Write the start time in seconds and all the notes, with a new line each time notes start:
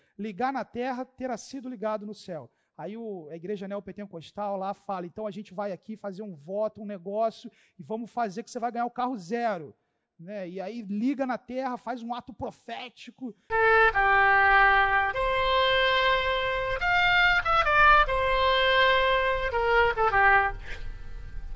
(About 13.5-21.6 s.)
13.50 A4
13.93 G4
15.14 C5
16.80 F5
17.44 E5
17.64 D5
18.07 C5
19.52 A#4
19.96 A4
20.11 G4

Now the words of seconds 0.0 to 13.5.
ligar na terra terá sido ligado no céu. Aí o, a igreja neopentecostal lá fala, então a gente vai aqui fazer um voto, um negócio, e vamos fazer que você vai ganhar o carro zero. Né? E aí liga na terra, faz um ato profético